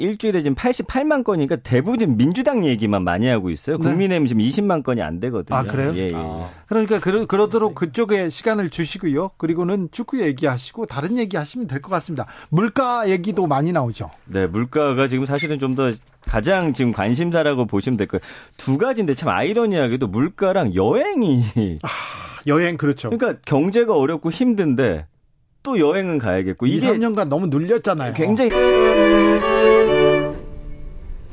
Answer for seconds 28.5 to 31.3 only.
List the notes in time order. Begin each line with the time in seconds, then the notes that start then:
28.50 B3 F#4 B4 D5
28.74 A3
28.94 G#3 E4
29.39 A3 G4 A4 C#5
29.62 F#4
29.74 G4
29.84 D3 F#4 D5